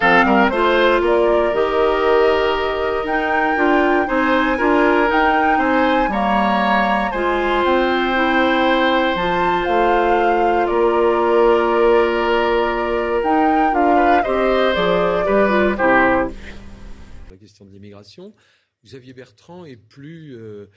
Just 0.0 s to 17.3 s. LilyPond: <<
  \new Staff \with { instrumentName = "flute" } { \time 4/4 \tempo 4 = 118 f''4 c''4 d''4 dis''4~ | dis''2 g''2 | gis''2 g''4 gis''4 | ais''2 gis''4 g''4~ |
g''2 a''4 f''4~ | f''4 d''2.~ | d''2 g''4 f''4 | dis''4 d''2 c''4 | }
  \new Staff \with { instrumentName = "oboe" } { \time 4/4 a'8 ais'8 c''4 ais'2~ | ais'1 | c''4 ais'2 c''4 | cis''2 c''2~ |
c''1~ | c''4 ais'2.~ | ais'2.~ ais'8 b'8 | c''2 b'4 g'4 | }
  \new Staff \with { instrumentName = "clarinet" } { \time 4/4 c'4 f'2 g'4~ | g'2 dis'4 f'4 | dis'4 f'4 dis'2 | ais2 f'2 |
e'2 f'2~ | f'1~ | f'2 dis'4 f'4 | g'4 gis'4 g'8 f'8 e'4 | }
  \new Staff \with { instrumentName = "bassoon" } { \time 4/4 f8 g8 a4 ais4 dis4~ | dis2 dis'4 d'4 | c'4 d'4 dis'4 c'4 | g2 gis4 c'4~ |
c'2 f4 a4~ | a4 ais2.~ | ais2 dis'4 d'4 | c'4 f4 g4 c4 | }
>>